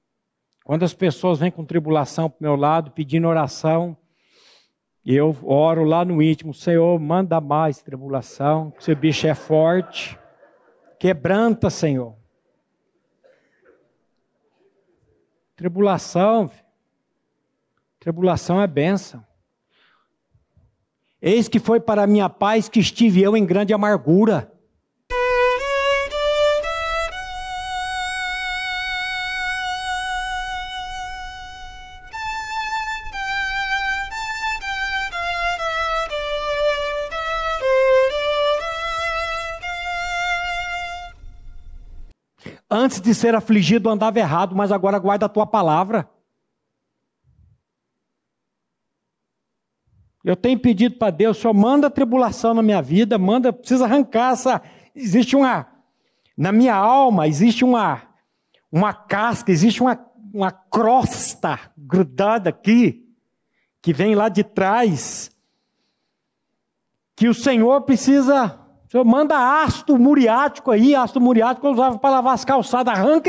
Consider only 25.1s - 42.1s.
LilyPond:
\new Staff \with { instrumentName = "violin" } { \time 4/4 \tempo 4 = 120 b'4 cis''4 d''4 e''4 | fis''1~ | fis''1~ | fis''2 a''2 |
g''2 a''4 g''4 | f''4 e''4 d''2 | e''4 c''4 d''4 e''4~ | e''4 f''2. | }